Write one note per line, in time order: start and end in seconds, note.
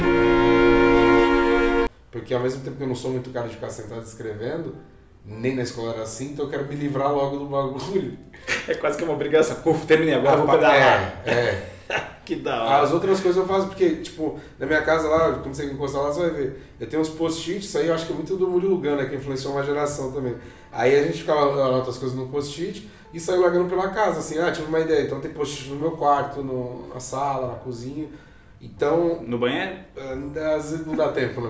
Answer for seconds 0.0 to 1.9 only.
0.00 1.18 A#2
0.00 1.87 C#4
0.00 1.87 F4
0.00 1.87 A#4
1.18 1.86 A#3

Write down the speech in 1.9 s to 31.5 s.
Porque ao mesmo tempo que eu não sou muito cara de ficar sentado escrevendo, nem na escola era assim, então eu quero me livrar logo do bagulho. É quase que uma obrigação. Puf, terminei agora, vou pedalar. É, é. Que da hora. As outras coisas eu faço porque, tipo, na minha casa lá, quando você encostar lá, você vai ver. Eu tenho uns post-its, isso aí eu acho que é muito do Murilo Gana, que influenciou uma geração também. Aí a gente ficava anotando as coisas no post-it e saiu largando pela casa, assim, ah, tive uma ideia, então tem post-it no meu quarto, no, na sala, na cozinha. Então. No banheiro? eh, Às vezes não dá tempo, né?